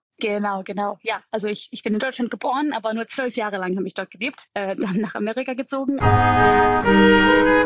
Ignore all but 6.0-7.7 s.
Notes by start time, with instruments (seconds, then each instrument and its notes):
6.00 double bass G#2, clarinet B3, oboe D#4, flute G#4
6.41 double bass G#3
6.83 double bass G3, clarinet D#4, flute A#4, oboe A#4
7.23 double bass G#3, flute B4
7.44 oboe G#4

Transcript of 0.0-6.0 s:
Genau, genau. Ja, also ich, ich bin in Deutschland geboren, aber nur zwölf Jahre lang habe ich dort gelebt, äh, dann nach Amerika gezogen.